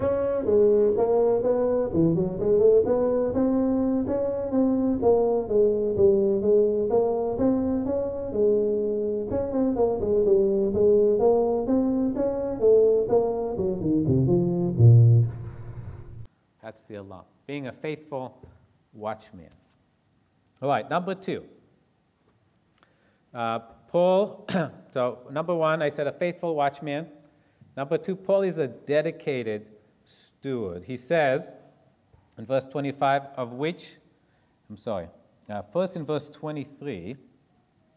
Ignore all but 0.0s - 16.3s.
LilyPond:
\new Staff \with { instrumentName = "tuba" } { \time 4/4 \tempo 4 = 126 cis'4 gis4 ais4 b4 | e8 fis8 gis8 a8 b4 c'4~ | c'8 cis'4 c'4 ais4 gis8~ | gis8 g4 gis4 ais4 c'8~ |
c'8 cis'4 gis2 cis'8 | c'8 ais8 gis8 g4 gis4 ais8~ | ais8 c'4 cis'4 a4 ais8~ | ais8 fis8 dis8 c8 f4 ais,4 | }